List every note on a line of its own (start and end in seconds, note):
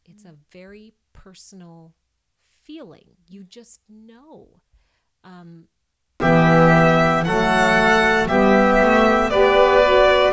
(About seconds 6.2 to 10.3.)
6.20 7.26 E3
6.20 7.23 B3
6.20 7.24 G4
6.20 7.24 E5
7.24 8.29 F#3
7.24 8.28 A3
7.24 8.28 A4
7.24 8.27 F#5
8.27 8.81 G3
8.27 9.31 B3
8.27 9.30 G4
8.27 9.30 E5
8.82 9.31 A3
9.30 10.33 B3
9.30 9.82 G4
9.30 10.33 B4
9.30 10.33 D5
9.83 10.33 F#4